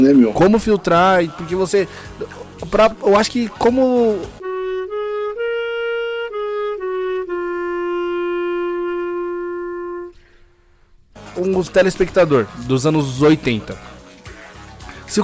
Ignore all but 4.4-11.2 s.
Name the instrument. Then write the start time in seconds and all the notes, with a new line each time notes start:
clarinet
4.40 F#4
4.87 G#4
5.35 A#4
6.30 G#4
6.77 F#4
7.26 F4